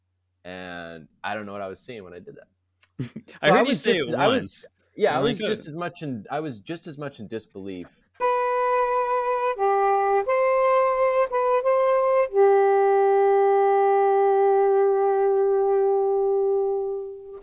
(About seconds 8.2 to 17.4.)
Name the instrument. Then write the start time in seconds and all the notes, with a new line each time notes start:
saxophone
8.20 B4
9.55 G4
10.25 C5
11.30 B4
11.62 C5
12.28 G4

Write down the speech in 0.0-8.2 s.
And I don't know what I was seeing when I did that. I So heard I you was say just- it I was- Yeah, I was just as much in I was just as much in disbelief